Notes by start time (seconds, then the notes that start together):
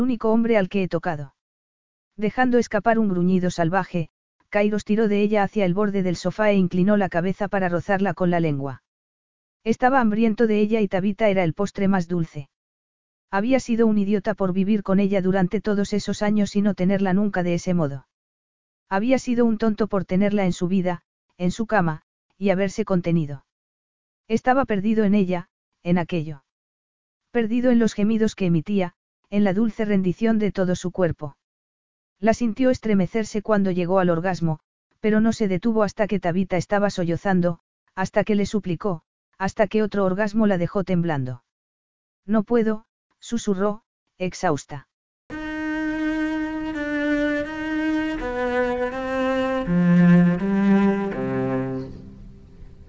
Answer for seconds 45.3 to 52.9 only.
45.30 D#4
46.74 D4
47.45 D#4
48.20 B3
48.92 C4
49.66 F3
50.38 G3
51.14 C3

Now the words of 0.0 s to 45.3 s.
único hombre al que he tocado. Dejando escapar un gruñido salvaje, Kairos tiró de ella hacia el borde del sofá e inclinó la cabeza para rozarla con la lengua. Estaba hambriento de ella y Tabita era el postre más dulce. Había sido un idiota por vivir con ella durante todos esos años y no tenerla nunca de ese modo. Había sido un tonto por tenerla en su vida, en su cama, y haberse contenido. Estaba perdido en ella, en aquello. Perdido en los gemidos que emitía, en la dulce rendición de todo su cuerpo. La sintió estremecerse cuando llegó al orgasmo, pero no se detuvo hasta que Tabita estaba sollozando, hasta que le suplicó, hasta que otro orgasmo la dejó temblando. No puedo, susurró, exhausta.